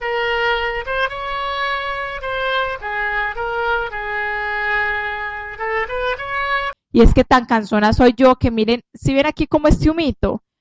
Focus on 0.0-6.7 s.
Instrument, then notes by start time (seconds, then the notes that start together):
oboe
0.00 A#4
0.86 C5
1.09 C#5
2.21 C5
2.81 G#4
3.35 A#4
3.90 G#4
5.58 A4
5.88 B4
6.18 C#5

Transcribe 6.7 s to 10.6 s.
Y es que tan cansona soy yo que miren, si ven aquí como este humito,